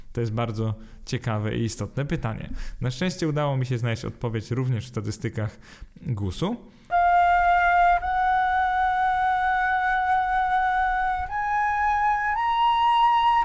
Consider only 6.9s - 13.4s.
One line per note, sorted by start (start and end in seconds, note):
6.90 7.99 F5
8.00 11.27 F#5
11.28 12.35 G#5
12.35 13.44 A#5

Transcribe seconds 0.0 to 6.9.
To jest bardzo ciekawe i istotne pytanie. Na szczęście udało mi się znaleźć odpowiedź również w statystykach GUS-u